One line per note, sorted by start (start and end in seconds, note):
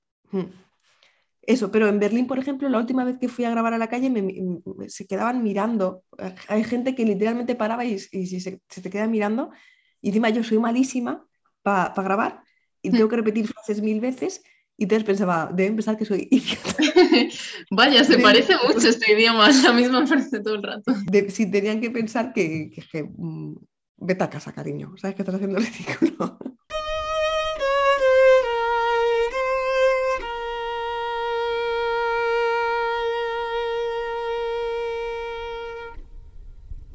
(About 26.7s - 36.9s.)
26.70 27.58 D#5
27.59 27.99 C#5
27.99 28.42 C5
28.42 29.31 A#4
29.31 30.19 C5
30.21 35.94 A#4